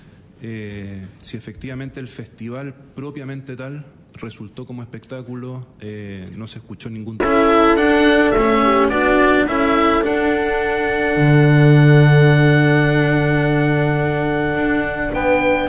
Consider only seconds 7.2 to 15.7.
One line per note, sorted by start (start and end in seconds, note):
7.20 7.75 C#4
7.20 7.77 E4
7.20 8.62 A4
7.20 7.76 E5
7.75 8.32 D4
7.75 8.33 D4
7.75 8.30 F#5
8.30 8.89 A3
8.30 8.87 E5
8.37 8.91 C#4
8.63 8.90 G4
8.89 9.45 B3
8.89 9.47 D4
8.89 9.47 F#4
8.89 9.46 D5
9.46 10.03 C#4
9.46 10.01 E4
9.46 15.13 A4
9.46 10.04 E5
10.01 15.67 D4
10.01 11.16 D4
10.01 15.13 F#5
11.16 14.54 D3
14.54 15.11 D4
15.13 15.68 B3
15.13 15.68 B4
15.13 15.68 G5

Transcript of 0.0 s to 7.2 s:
Eh, si efectivamente el festival propiamente tal resultó como espectáculo, eh, no se escuchó ningún